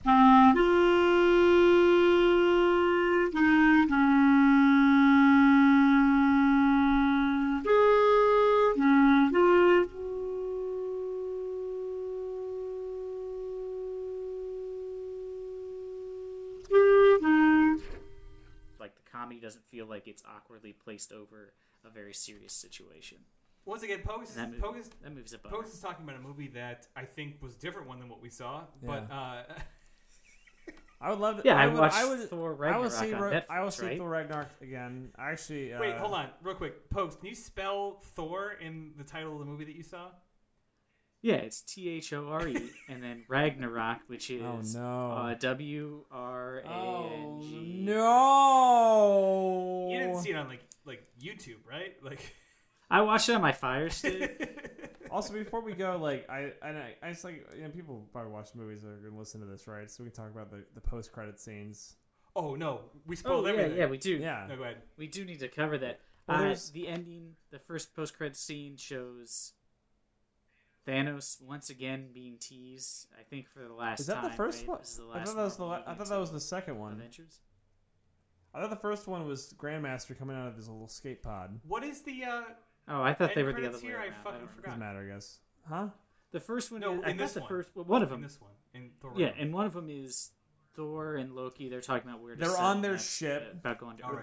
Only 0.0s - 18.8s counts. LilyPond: \new Staff \with { instrumentName = "clarinet" } { \time 4/4 \tempo 4 = 108 c'4 f'2.~ | f'2 dis'4 cis'4~ | cis'1~ | cis'4.~ cis'16 gis'2 cis'16~ |
cis'8. f'4 fis'2~ fis'16~ | fis'1~ | fis'1~ | fis'2 g'4 dis'4 | }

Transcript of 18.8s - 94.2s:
Like the comedy doesn't feel like it's awkwardly placed over a very serious situation. once again, Pogues, that movie, Pogues that movie's a bummer. Pogues is talking about a movie that I think was different one than what we saw, but uh, I would love to. Yeah, I I would. watched I would. Thor I will Ragnarok see. on Ra- Netflix, I will see right? Thor Ragnarok again. I actually. Uh, wait, hold on, real quick, Pogues, can you spell Thor in the title of the movie that you saw? Yeah, it's T H O R E, and then Ragnarok, which is Oh no. uh, W R A N oh no. You didn't see it on like like YouTube, right? Like, I watched it on my Fire Stick. Also, before we go, like I, and I, I just like you know people probably watch movies that are gonna listen to this, right? So we can talk about the, the post credit scenes. Oh no, we Oh yeah, everything. yeah, we do. Yeah. No, go ahead. We do need to cover that. Well, uh, the ending, the first post credit scene shows Thanos once again being teased. I think for the last Is that time. the first right? one? This is the I thought that was the. La- I thought that was the second one. Avengers. I thought the first one was Grandmaster coming out of his little skate pod. What is the uh, Oh, I thought they were the credits other way here? I around. fucking don't forgot. Doesn't matter, I guess. Huh? The first one. No, is, I in thought this the one. first. Well, one of in them. this one in Thor? Yeah, and one of them is Thor and Loki. They're talking about where to They're on their that's, ship. uh, about going to With Earth.